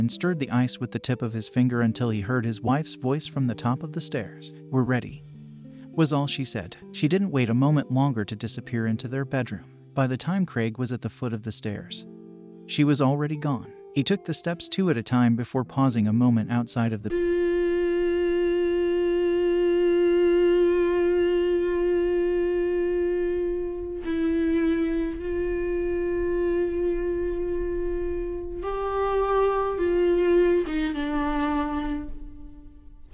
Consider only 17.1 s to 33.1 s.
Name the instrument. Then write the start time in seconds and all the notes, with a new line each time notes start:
viola
17.10 F4
24.04 E4
25.18 F4
28.63 G4
29.78 F4
30.66 D#4
30.94 D4